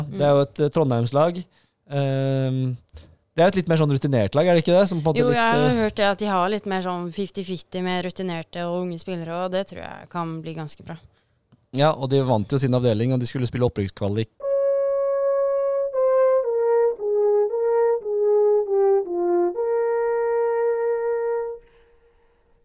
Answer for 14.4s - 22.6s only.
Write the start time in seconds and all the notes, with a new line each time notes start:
14.40 C#5
15.92 C5
16.44 A#4
16.98 G#4
17.49 A#4
18.01 G#4
18.66 G4
19.05 F4
19.54 A#4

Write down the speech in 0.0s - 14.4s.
Det er jo et uh, Trondheimslag. Um, det er et litt mer sånn rutinert lag, er det ikke det? Jo, litt, jeg har hørt det at de har litt mer sånn 50-50 med rutinerte og unge spillere, og det tror jeg kan bli ganske bra. ja, og de vant jo sin avdeling, og de skulle spille opprykkskvalik.